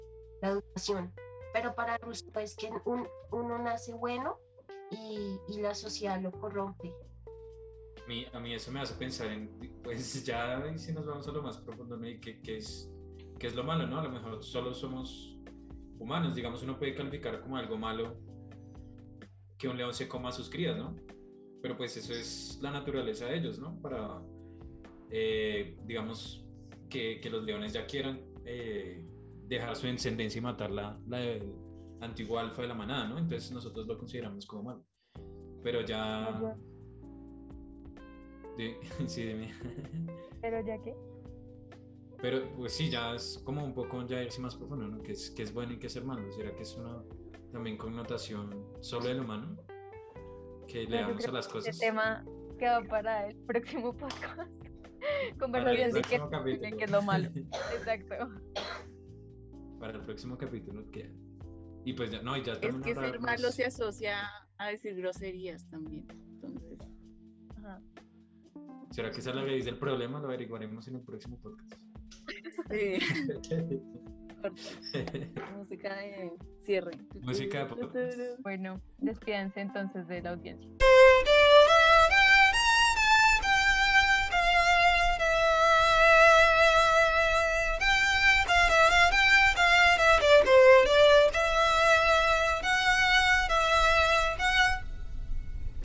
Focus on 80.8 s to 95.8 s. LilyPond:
\new Staff \with { instrumentName = "violin" } { \time 4/4 \tempo 4 = 137 c''4 d''4 e''4 g''4 | ais''4 a''4 g''2 | f''2 e''2~ | e''1 |
g''4. f''8 e''8 f''8 g''4 | f''4 e''8 d''8 c''4 d''4 | e''2. fis''4~ | fis''4 e''2 fis''4 | }